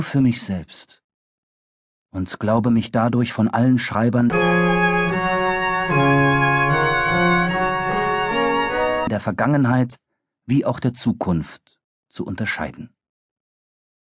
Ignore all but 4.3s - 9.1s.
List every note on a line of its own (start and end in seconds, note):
4.30 5.10 F3
4.30 5.10 G#4
4.30 9.07 C#5
4.30 5.12 G#5
5.10 5.91 F#3
5.10 5.89 F#4
5.10 5.90 A#5
5.89 6.70 C#3
5.89 7.49 F4
5.89 6.70 G#5
6.70 7.10 D#3
6.70 7.49 F#5
7.12 7.49 F3
7.49 7.89 F#3
7.49 8.30 F#4
7.49 9.07 A#5
7.92 8.30 G#3
8.30 8.69 A#3
8.30 8.70 C#4
8.69 9.07 B3
8.69 9.07 D#4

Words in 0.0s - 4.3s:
für mich selbst und glaube mich dadurch von allen Schreibern